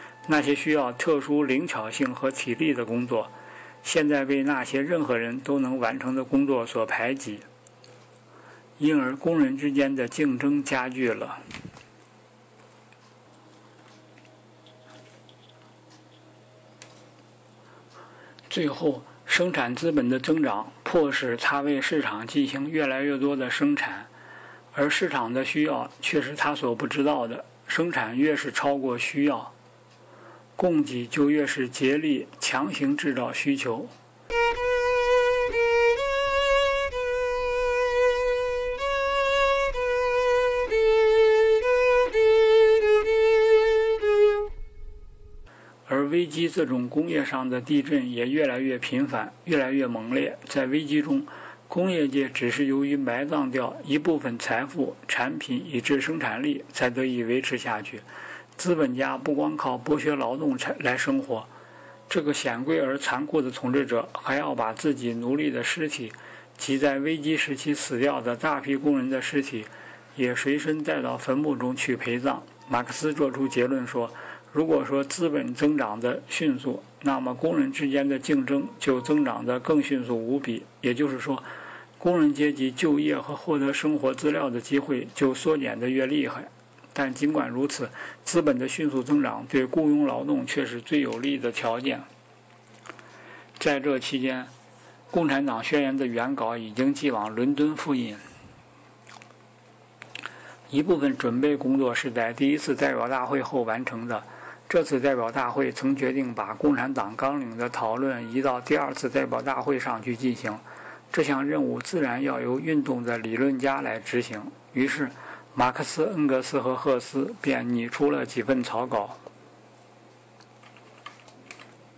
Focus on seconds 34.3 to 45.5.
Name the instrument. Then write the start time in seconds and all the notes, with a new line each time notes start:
violin
34.30 A#4
34.55 B4
35.52 A#4
35.96 C#5
36.91 B4
38.78 C#5
39.73 B4
40.70 A4
41.61 B4
42.12 A4
42.81 G#4
43.04 A4
44.00 G#4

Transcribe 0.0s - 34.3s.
那些需要特殊灵巧性和体力的工作，现在被那些任何人都能完成的工作所排挤，因而工人之间的竞争加剧了。最后，生产资本的增长迫使他为市场进行越来越多的生产，而市场的需要却是他所不知道的。生产越是超过需要。供给就越是竭力强行制造需求，